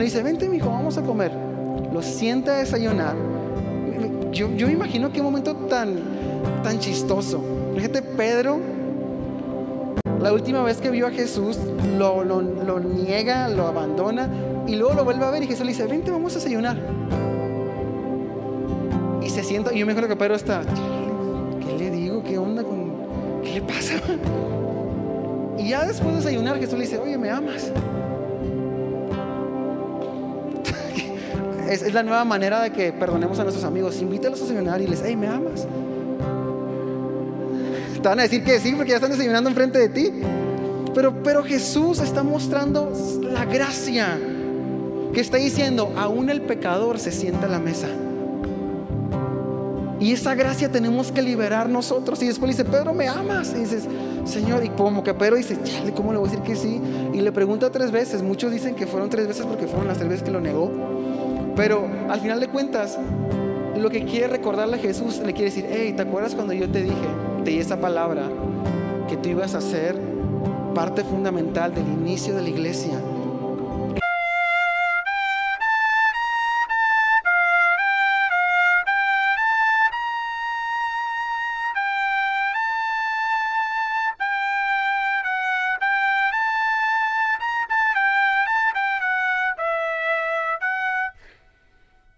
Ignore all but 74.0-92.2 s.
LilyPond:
\new Staff \with { instrumentName = "trumpet" } { \time 4/4 \tempo 4 = 112 f''2 g''4 a''4 | ais''4 a''4 f''4 g''4 | f''4 g''4 a''4 ais''4~ | ais''2~ ais''8 g''4. |
a''2. g''4~ | g''4 fis''4 g''4 a''4~ | a''4 ais''8 a''8 g''4 a''8 g''8 | fis''4 e''2 fis''4 | }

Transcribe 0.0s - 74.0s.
dice, vente, hijo, vamos a comer. Lo sienta a desayunar yo, me imagino qué momento tan, tan chistoso. Fíjate, Pedro, la última vez que vio a Jesús, lo, lo, lo, niega, lo abandona y luego lo vuelve a ver y Jesús le dice, vente, vamos a desayunar. Y se se sienta, y yo me acuerdo que Pedro está, ¿qué le digo? ¿Qué onda con, qué le pasa? Y ya después de desayunar Jesús le dice, oye, ¿me amas? Es, la nueva manera de que perdonemos a nuestros amigos. Invítalos a desayunar y les, hey, ¿me amas? Te van a decir que sí porque ya están desayunando enfrente de ti. Pero, pero Jesús está mostrando la gracia que está diciendo, aún el pecador se sienta a la mesa. Y esa gracia tenemos que liberar nosotros. Y después le dice, Pedro, ¿me amas? Y dices, Señor, y como que Pedro dice, ¿cómo le voy a decir que sí? Y le pregunta tres veces. Muchos dicen que fueron tres veces porque fueron las tres veces que lo negó. Pero al final de cuentas, lo que quiere recordarle a Jesús, le quiere decir, hey, ¿te acuerdas cuando yo te dije, te di esa palabra, que tú ibas a ser parte fundamental del inicio de la iglesia? Y